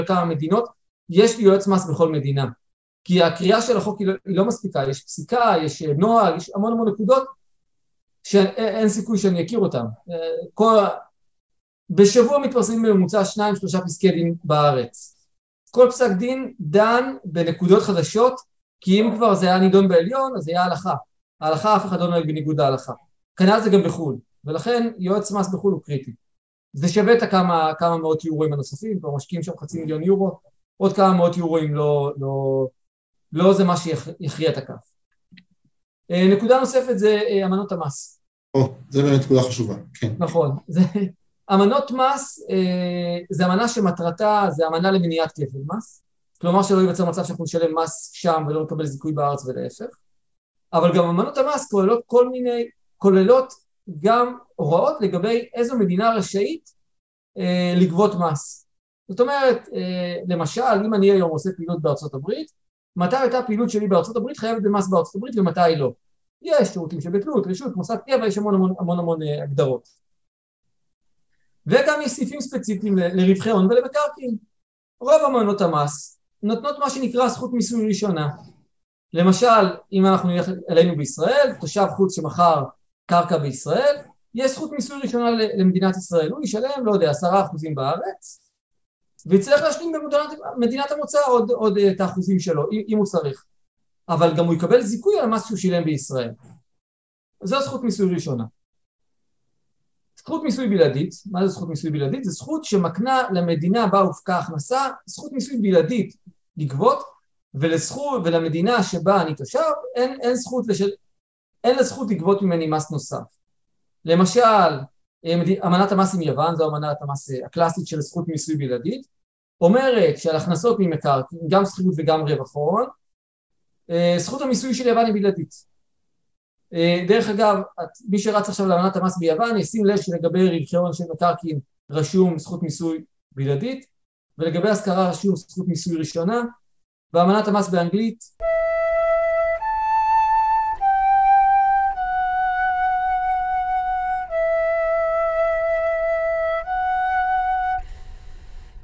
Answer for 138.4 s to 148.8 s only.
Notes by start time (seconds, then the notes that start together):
138.40 E5
139.59 A5
140.80 G5
141.93 F#5
144.28 E5
146.63 F#5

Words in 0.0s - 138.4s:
כמה מדינות, יש לי יועץ מס בכל מדינה. כי הקריאה של החוק היא לא, היא לא מספיקה, יש פסיקה, יש נוהל, יש המון המון נקודות שאין סיכוי שאני אכיר אותן. כל... בשבוע מתפרסמים בממוצע שניים שלושה פסקי דין בארץ. כל פסק דין דן בנקודות חדשות, כי אם כבר זה היה נידון בעליון, אז זה היה הלכה. ההלכה אף אחד לא נוהג בניגוד להלכה. כנ"ל זה גם בחו"ל. ולכן יועץ מס בחו"ל הוא קריטי. זה שווה את הכמה כמה מאות יורואים הנוספים, כבר משקיעים שם חצי מיליון יורו, עוד כמה מאות יורואים לא, לא, לא זה מה שיכריע את הכף. אה, נקודה נוספת זה אה, אמנות המס. או, זה באמת נקודה חשובה, כן. נכון. זה, אמנות מס אה, זה אמנה שמטרתה, זה אמנה למניעת כפל מס, כלומר שלא ייווצר מצב שאנחנו נשלם מס שם ולא נקבל זיכוי בארץ ולהפך, אבל גם אמנות המס כוללות כל מיני, כוללות גם הוראות לגבי איזו מדינה רשאית אה, לגבות מס. זאת אומרת, אה, למשל, אם אני היום עושה פעילות בארצות הברית, מתי הייתה הפעילות שלי בארצות הברית חייבת במס בארצות הברית ומתי לא. יש שירותים שבתלות, רשות, מוסד קבע, יש המון המון המון, המון אה, הגדרות. וגם יש סעיפים ספציפיים לרווחי הון ולמקרקעין. רוב אמנות המס נותנות מה שנקרא זכות מיסוי ראשונה. למשל, אם אנחנו נלך אלינו בישראל, תושב חוץ שמכר קרקע בישראל, יש זכות מיסוי ראשונה למדינת ישראל, הוא ישלם, לא יודע, עשרה אחוזים בארץ, ויצטרך להשלים במדינת המוצא עוד, עוד את האחוזים שלו, אם הוא צריך. אבל גם הוא יקבל זיכוי על המס שהוא שילם בישראל. זו זכות מיסוי ראשונה. זכות מיסוי בלעדית, מה זה זכות מיסוי בלעדית? זו זכות שמקנה למדינה בה הופקה הכנסה, זכות מיסוי בלעדית לגבות, ולזכות, ולמדינה שבה אני תושב, אין, אין זכות לשל... אין לה זכות לגבות ממני מס נוסף. למשל, אמנת המס עם יוון, זו אמנת המס הקלאסית של זכות מיסוי בלעדית, אומרת שעל הכנסות ממקרקעין, גם שכירות וגם רווח הון, אה, זכות המיסוי של יוון היא בלעדית. אה, דרך אגב, מי שרץ עכשיו לאמנת המס ביוון ישים לב שלגבי רווחי הון של מקרקעין רשום זכות מיסוי בלעדית ולגבי השכרה רשום זכות מיסוי ראשונה ואמנת המס באנגלית